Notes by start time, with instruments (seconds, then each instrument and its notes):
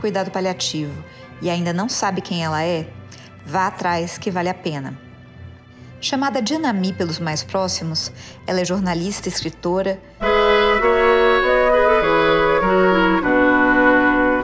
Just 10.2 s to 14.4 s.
10.20 bassoon G#3, clarinet G#4, oboe B4, flute E5
10.78 bassoon A#3, clarinet F#4, oboe C#5
11.41 bassoon B3, flute D#5
11.72 clarinet G#4, oboe B4
11.87 clarinet A4
12.01 bassoon E3, clarinet G#4, flute C#5
12.60 bassoon F#3, clarinet F#4, oboe A#4
12.91 clarinet E4
13.21 bassoon B2, clarinet D4, oboe F#4, flute B4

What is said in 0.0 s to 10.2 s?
cuidado paliativo e ainda não sabe quem ela é, vá atrás que vale a pena. Chamada de Anami pelos mais próximos, ela é jornalista, escritora,